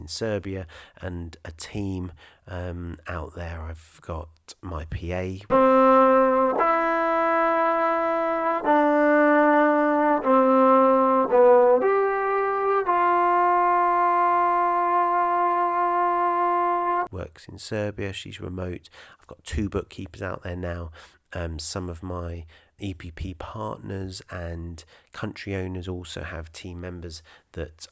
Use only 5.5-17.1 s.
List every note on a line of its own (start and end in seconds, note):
5.50 6.55 C4
6.59 8.64 E4
8.64 10.22 D4
10.23 11.28 C4
11.30 11.81 B3
11.81 12.85 G4
12.85 17.06 F4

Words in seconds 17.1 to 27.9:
works in Serbia. She's remote. I've got two bookkeepers out there now. Um, some of my EPP partners and country owners also have team members that